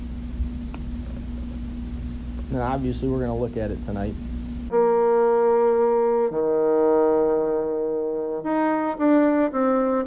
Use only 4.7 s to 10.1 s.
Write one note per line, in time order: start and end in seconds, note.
4.70 6.30 A#3
6.30 8.43 D#3
8.43 8.97 D#4
8.98 9.51 D4
9.51 10.05 C4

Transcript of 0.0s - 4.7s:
And obviously, we're going to look at it tonight.